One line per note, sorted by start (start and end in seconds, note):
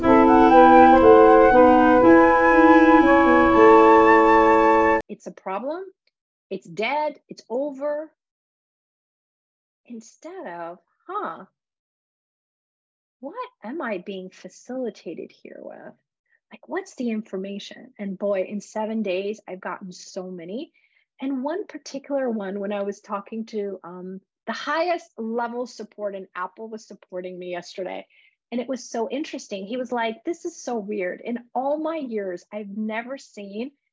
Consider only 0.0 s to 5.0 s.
0.00 0.50 C4
0.00 1.50 E4
0.00 0.51 A4
0.00 0.26 E5
0.26 0.49 F#5
0.49 1.00 B3
0.49 0.89 B4
0.49 0.99 G5
0.90 1.52 C5
1.00 1.50 A3
1.00 2.02 F#5
1.51 2.01 B3
1.51 2.00 D#4
1.51 3.02 B4
2.00 5.00 E4
2.00 2.50 E4
2.00 3.52 G#5
2.50 3.00 D#4
3.00 3.25 C#4
3.00 5.01 C#5
3.25 3.50 B3
3.52 5.01 A3
3.52 5.01 A5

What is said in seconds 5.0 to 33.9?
It's a problem, it's dead, it's over. Instead of, huh, what am I being facilitated here with? Like, what's the information? And boy, in seven days, I've gotten so many. And one particular one, when I was talking to um, the highest level support, and Apple was supporting me yesterday. And it was so interesting. He was like, This is so weird. In all my years, I've never seen